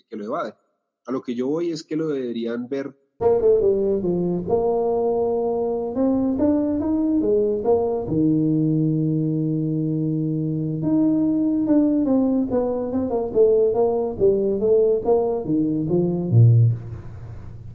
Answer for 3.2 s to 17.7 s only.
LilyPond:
\new Staff \with { instrumentName = "tuba" } { \time 4/4 \tempo 4 = 142 ais8 a8 g4 f4 ais4~ | ais2~ ais8 c'4 d'8~ | d'8 dis'4 gis4 ais4 dis8~ | dis1~ |
dis2 dis'2 | d'4 c'4 b4 c'8 ais8 | a4 ais4 g4 a4 | ais4 dis4 f4 ais,4 | }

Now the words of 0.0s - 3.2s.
que lo evade. A lo que yo voy es que lo deberían ver